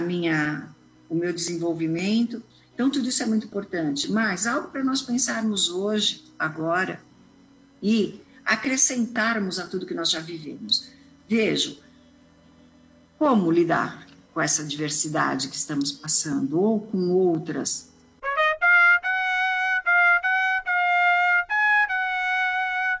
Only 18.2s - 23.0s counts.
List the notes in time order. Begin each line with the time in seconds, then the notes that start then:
18.23 C#5
18.36 D#5
18.61 F5
19.02 F#5
19.85 F5
20.22 F#5
20.65 F5
21.49 G#5
21.88 F#5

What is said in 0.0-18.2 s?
minha o meu desenvolvimento. Então, tudo isso é muito importante. Mas algo para nós pensarmos hoje, agora, e acrescentarmos a tudo que nós já vivemos. Vejo como lidar com essa diversidade que estamos passando, ou com outras.